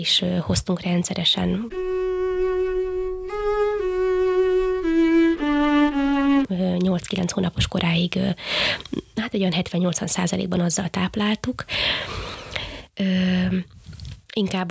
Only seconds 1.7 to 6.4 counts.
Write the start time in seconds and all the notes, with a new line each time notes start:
1.71 F#4
3.28 G#4
3.79 F#4
4.83 E4
5.40 D4
5.92 C#4